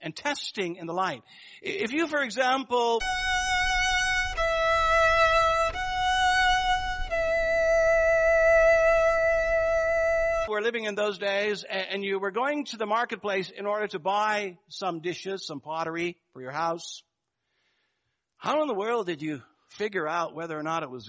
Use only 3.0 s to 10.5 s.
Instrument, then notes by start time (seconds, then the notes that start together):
violin
3.00 F#5
4.36 E5
5.73 F#5
7.09 E5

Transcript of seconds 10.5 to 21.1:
were living in those days and, you were going to the marketplace in order to buy some dishes, some pottery for your house, how in the world did you figure out whether or not it was